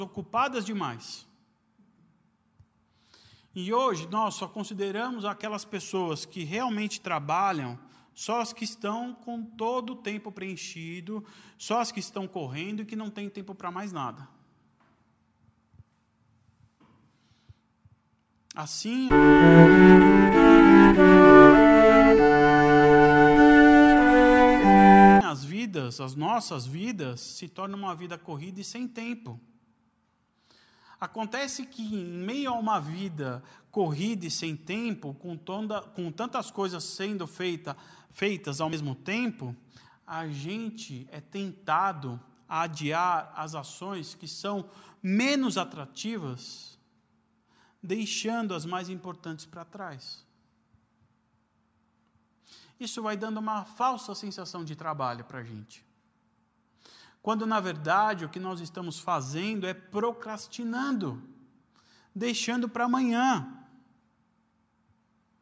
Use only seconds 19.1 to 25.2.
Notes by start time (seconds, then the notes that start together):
19.10 D3 D4 F#4 A4
19.40 E3
19.70 F#3
20.02 G3
20.32 A3 C#4 E4
20.63 G3
20.94 F#3 D4 F#4 D5
21.24 D3
21.52 A3 A4 E5
21.85 C#4
22.15 D3 D4 F#5
23.36 D4
23.97 B3 B4
24.62 G3 G5